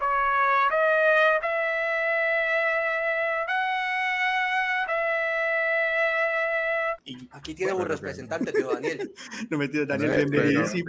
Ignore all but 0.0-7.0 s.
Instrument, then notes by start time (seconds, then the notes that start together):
trumpet
0.00 C#5
0.70 D#5
1.41 E5
3.47 F#5
4.87 E5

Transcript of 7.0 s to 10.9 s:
Y, aquí tiene un representante, pero Daniel. no metido Daniel, bienvenido.